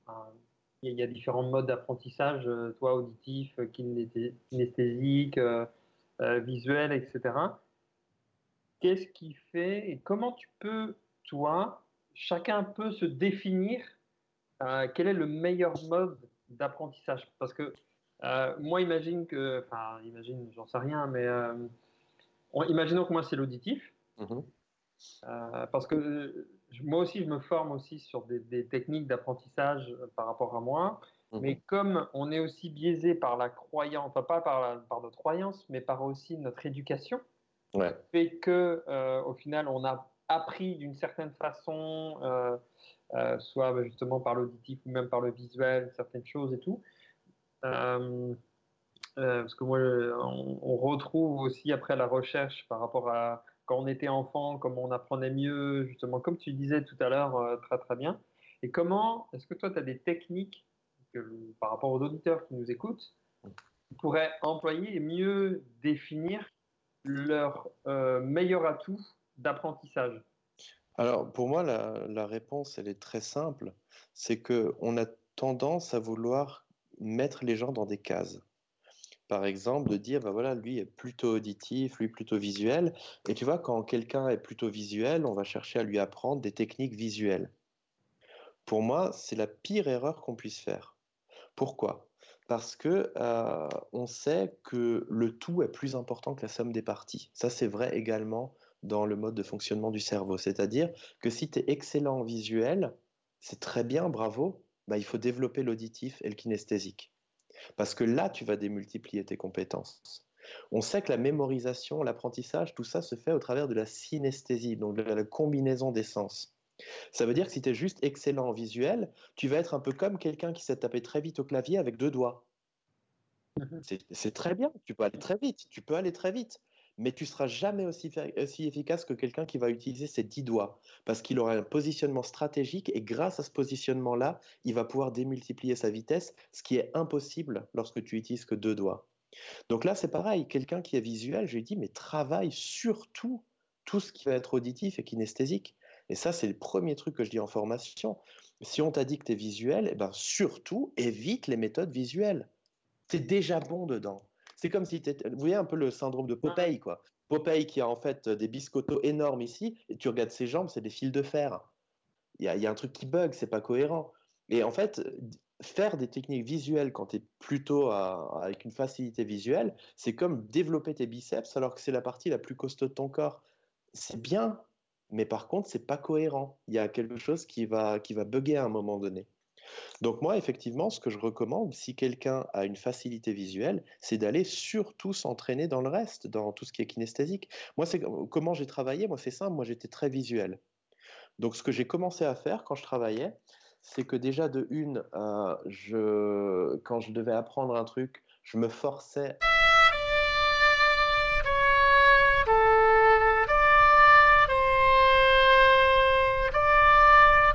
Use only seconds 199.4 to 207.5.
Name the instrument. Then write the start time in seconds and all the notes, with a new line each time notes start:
oboe
199.41 E5
199.91 D5
201.44 C#5
202.46 A4
203.47 D5
204.48 C5
206.52 D5